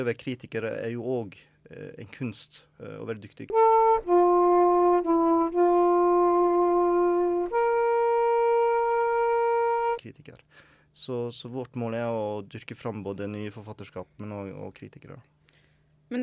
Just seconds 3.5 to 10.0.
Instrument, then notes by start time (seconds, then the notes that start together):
saxophone
3.50 A4
4.03 F4
5.01 E4
5.49 F4
7.51 A#4